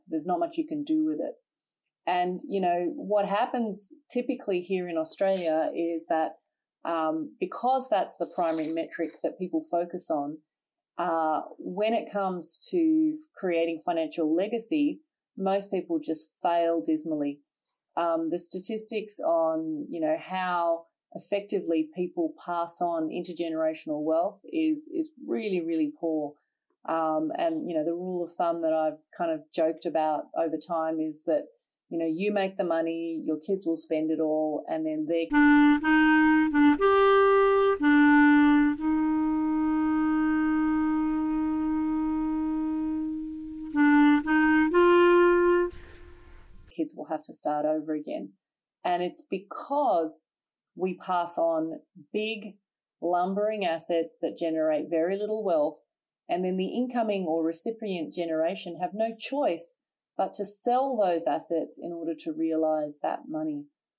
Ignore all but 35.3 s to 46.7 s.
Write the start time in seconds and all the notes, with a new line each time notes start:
35.30 D4
35.80 D#4
36.50 D4
36.78 G4
37.79 D4
38.75 D#4
43.72 D4
44.23 D#4
44.70 F4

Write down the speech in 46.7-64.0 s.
kids will have to start over again. And it's because we pass on big lumbering assets that generate very little wealth. And then the incoming or recipient generation have no choice but to sell those assets in order to realize that money.